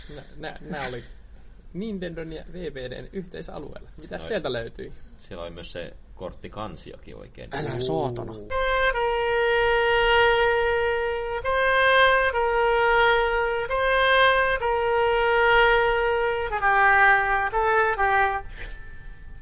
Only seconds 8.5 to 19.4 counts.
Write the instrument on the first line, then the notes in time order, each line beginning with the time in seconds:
oboe
8.50 C5
8.93 A#4
11.43 C5
12.33 A#4
13.69 C5
14.60 A#4
16.50 G#4
16.60 G4
17.52 A4
17.97 G4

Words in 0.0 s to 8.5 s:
Nämä oli Nintendon ja VVDn yhteisalueella. Mitä sieltä löytyi? Siellä oli myös se korttikansiokin oikein. Älä saatana.